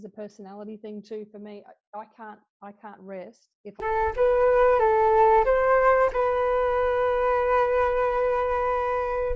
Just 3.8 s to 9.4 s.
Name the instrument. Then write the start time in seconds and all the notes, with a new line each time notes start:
flute
3.80 A4
4.16 B4
4.79 A4
5.45 C5
6.12 B4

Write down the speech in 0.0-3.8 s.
is a personality thing too for me I, I, can't i can't rest if